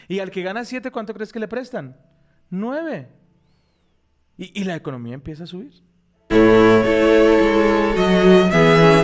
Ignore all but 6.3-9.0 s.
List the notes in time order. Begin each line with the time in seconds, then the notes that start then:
6.30 A2 A3 E4 C#5
6.83 A3 E4 A4
7.40 G#3
7.92 F#3 F#4 D#5
8.51 E3 B3 G#4 E5
8.80 C#4